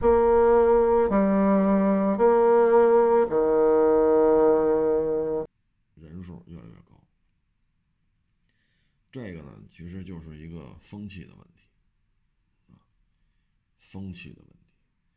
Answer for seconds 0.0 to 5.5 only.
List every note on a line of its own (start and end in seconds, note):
0.01 1.09 A#3
1.09 2.17 G3
2.17 3.26 A#3
3.29 5.45 D#3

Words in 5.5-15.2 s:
人数越来越高。这个呢，其实就是一个风气的问题，啊，风气的问题。